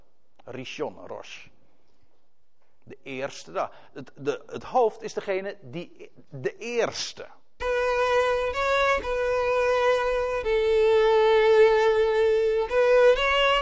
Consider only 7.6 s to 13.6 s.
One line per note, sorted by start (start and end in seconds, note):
7.60 8.53 B4
8.53 9.00 C#5
9.02 10.43 B4
10.43 12.68 A4
12.69 13.15 B4
13.15 13.62 C#5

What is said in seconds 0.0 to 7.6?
Rishon, Rosh. De eerste dag. Het, de, het hoofd is degene die de eerste.